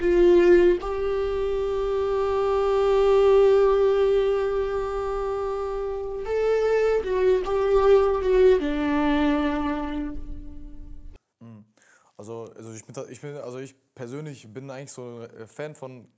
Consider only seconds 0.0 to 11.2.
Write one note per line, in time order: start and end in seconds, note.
0.00 0.78 F4
0.80 6.25 G4
6.25 7.03 A4
7.03 7.42 F#4
7.45 8.21 G4
8.21 8.59 F#4
8.59 10.15 D4